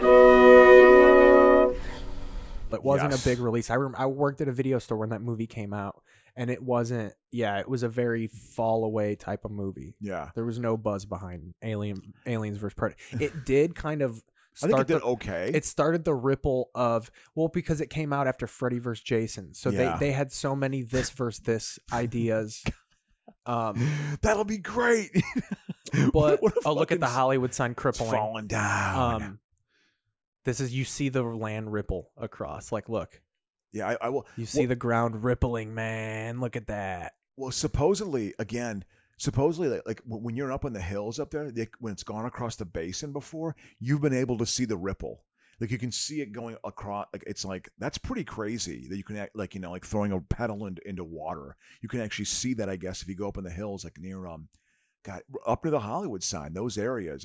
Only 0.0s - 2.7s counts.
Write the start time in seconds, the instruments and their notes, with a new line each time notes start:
0.00 horn B3, bassoon B3, viola F#4, trumpet D#5
0.86 horn C#4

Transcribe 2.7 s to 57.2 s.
It wasn't Yes. a big release. I rem- I worked at a video store when that movie came out, and it wasn't. Yeah, it was a very fall away type of movie. yeah. There was no buzz behind Alien Aliens versus Predator. It did kind of I think start it did the, okay. it started the ripple of well because it came out after Freddy versus Jason, so Yeah. they they had so many this versus this ideas. Um, That'll be great. but a oh, look at the Hollywood sign crippling. falling down. Um, this is you see the land ripple across. Like, look, yeah, I, I will. you see Well- the ground rippling, man. Look at that. Well, supposedly, again, supposedly, like, like when you're up in the hills up there, they, when it's gone across the basin before, you've been able to see the ripple. Like you can see it going across. Like it's like that's pretty crazy that you can act, like you know like throwing a pedal into, into water. You can actually see that. I guess if you go up in the hills, like near um, God, up to the Hollywood sign, those areas.